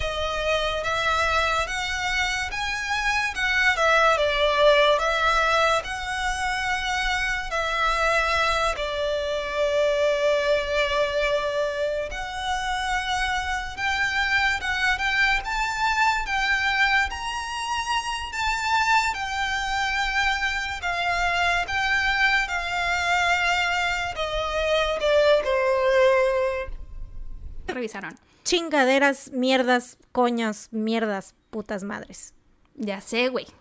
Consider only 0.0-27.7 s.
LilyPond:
\new Staff \with { instrumentName = "violin" } { \time 4/4 \tempo 4 = 72 dis''4 e''4 fis''4 gis''4 | fis''8 e''8 d''4 e''4 fis''4~ | fis''4 e''4. d''4.~ | d''2~ d''8 fis''4.~ |
fis''8 g''4 fis''8 g''8 a''4 g''8~ | g''8 ais''4. a''4 g''4~ | g''4 f''4 g''4 f''4~ | f''4 dis''4 d''8 c''4. | }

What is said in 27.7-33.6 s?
no revisaron? chingaderas, mierdas, coñas, mierdas, putas madres. Ya sé, güey.